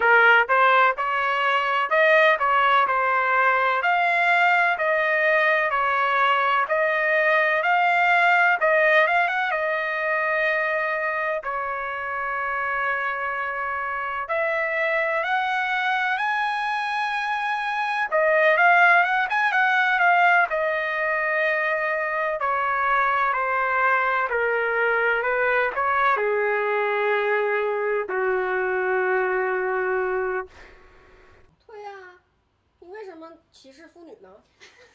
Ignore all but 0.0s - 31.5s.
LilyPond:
\new Staff \with { instrumentName = "trumpet" } { \time 4/4 \tempo 4 = 63 ais'8 c''8 cis''4 dis''8 cis''8 c''4 | f''4 dis''4 cis''4 dis''4 | f''4 dis''8 f''16 fis''16 dis''2 | cis''2. e''4 |
fis''4 gis''2 dis''8 f''8 | fis''16 gis''16 fis''8 f''8 dis''2 cis''8~ | cis''8 c''4 ais'4 b'8 cis''8 gis'8~ | gis'4. fis'2~ fis'8 | }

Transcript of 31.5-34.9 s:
推啊。你为什么歧视妇女呢？